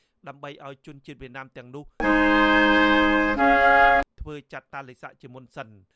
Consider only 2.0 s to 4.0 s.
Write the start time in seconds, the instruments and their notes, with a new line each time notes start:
2.00 bassoon G#3, clarinet D#4, oboe C5, flute G#5
3.34 clarinet C#4, bassoon C#4, oboe G#4, flute F5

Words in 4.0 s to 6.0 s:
ធ្វើចាត់តាលិខិតជាមុនសិន